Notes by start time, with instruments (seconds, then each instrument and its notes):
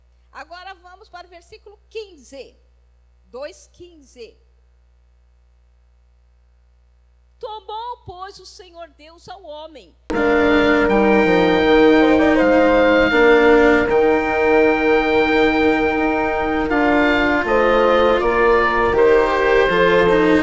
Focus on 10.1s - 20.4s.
10.10 bassoon G#3, cello D4, horn A#4, oboe F5
10.88 bassoon G3, cello D#4, oboe G5
11.25 bassoon F3
11.65 bassoon D#3
12.00 horn C5
12.18 horn D5
12.35 bassoon G#3, horn C5, oboe F5
13.11 bassoon A#3, cello D4, horn A#4
13.88 bassoon D#3, cello D#4, oboe G5
15.95 bassoon D#4
16.69 bassoon D4, cello F4, oboe F5
17.44 bassoon A3, horn C5, oboe D#5
18.20 bassoon A#3, horn A#4, oboe D5
18.92 bassoon D#3, cello G4, oboe C5
19.69 bassoon F3, cello F4, horn A4
20.09 cello D#4